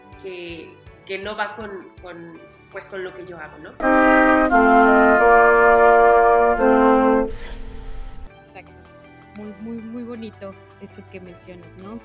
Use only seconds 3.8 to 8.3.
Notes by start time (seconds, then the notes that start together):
3.80 C4 D#4 G4 D#5
4.48 A3 C4 F4 F5
4.84 D#5
5.18 A#3 D5
6.57 A3 C4 C5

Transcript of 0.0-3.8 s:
que, que no va con, con, pues, con lo que yo hago, ¿no?